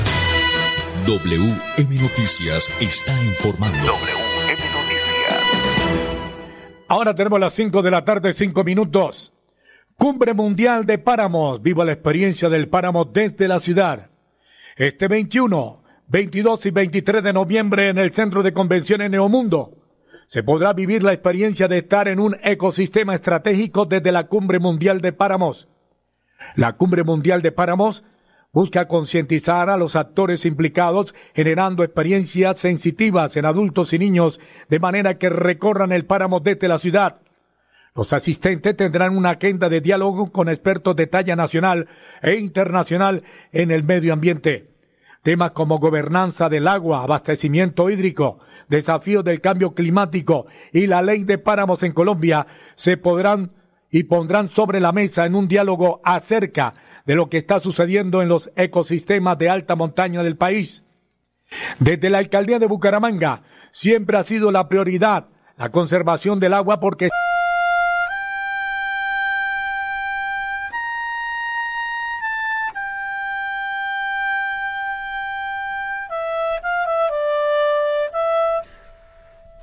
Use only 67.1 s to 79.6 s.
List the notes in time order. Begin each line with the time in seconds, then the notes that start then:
67.10 F5
68.08 G5
70.71 A#5
72.20 A5
72.74 G5
76.09 E5
76.62 F5
76.85 E5
77.09 D5
78.12 E5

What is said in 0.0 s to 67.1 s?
WM Noticias está informando. Ahora tenemos las 5 de la tarde, 5 minutos. Cumbre Mundial de Páramos. Viva la experiencia del páramo desde la ciudad. Este 21, 22 y 23 de noviembre en el Centro de Convenciones Neomundo se podrá vivir la experiencia de estar en un ecosistema estratégico desde la Cumbre Mundial de Páramos. La Cumbre Mundial de Páramos busca concientizar a los actores implicados generando experiencias sensitivas en adultos y niños de manera que recorran el páramo desde la ciudad. Los asistentes tendrán una agenda de diálogo con expertos de talla nacional e internacional en el medio ambiente. Temas como gobernanza del agua, abastecimiento hídrico, desafíos del cambio climático y la ley de páramos en Colombia se podrán y pondrán sobre la mesa en un diálogo acerca de lo que está sucediendo en los ecosistemas de alta montaña del país. Desde la alcaldía de Bucaramanga siempre ha sido la prioridad la conservación del agua porque